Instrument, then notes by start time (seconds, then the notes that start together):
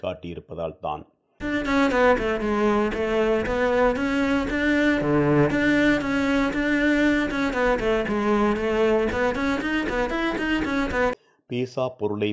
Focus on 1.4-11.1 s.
cello
1.40 D4
1.65 C#4
1.91 B3
2.18 A3
2.40 G#3
2.94 A3
3.45 B3
3.95 C#4
4.50 D4
5.01 D3
5.50 D4
6.01 C#4
6.53 D4
7.31 C#4
7.53 B3
7.79 A3
8.07 G#3
8.56 A3
9.12 B3
9.35 C#4
9.61 D#4
9.89 B3
10.10 E4
10.38 D#4
10.64 C#4
10.91 B3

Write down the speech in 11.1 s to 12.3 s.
பேசா பொருளை